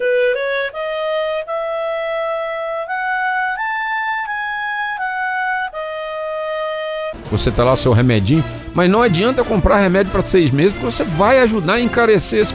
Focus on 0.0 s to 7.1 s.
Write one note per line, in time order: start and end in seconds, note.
0.00 0.34 B4
0.34 0.70 C#5
0.72 1.44 D#5
1.46 2.87 E5
2.87 3.56 F#5
3.56 4.26 A5
4.26 4.97 G#5
4.97 5.69 F#5
5.72 7.13 D#5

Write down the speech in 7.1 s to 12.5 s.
você tá lá seu remedinho, mas não adianta comprar remédio para seis meses, porque você vai ajudar a encarecer esse